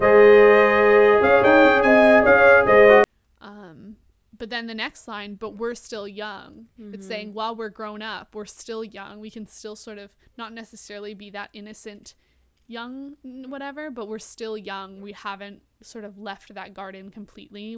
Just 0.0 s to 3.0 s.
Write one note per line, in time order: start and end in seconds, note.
0.00 1.19 G#3
0.00 2.88 G#4
0.00 1.22 C5
0.00 1.22 D#5
1.21 1.41 C#4
1.21 1.85 C#5
1.21 1.43 F5
1.43 1.64 D#4
1.43 1.82 G5
1.64 1.83 C#4
1.82 2.24 C4
1.82 2.23 D#5
1.82 2.23 G#5
2.23 2.66 C#4
2.23 2.64 C#5
2.23 2.65 F5
2.66 3.04 G#3
2.66 3.04 C5
2.66 3.04 D#5
2.88 3.04 F#4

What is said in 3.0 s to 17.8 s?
Um, but then the next line, but we're still young. It's saying while we're grown up, we're still young. We can still sort of not necessarily be that innocent young whatever, but we're still young. We haven't sort of left that garden completely.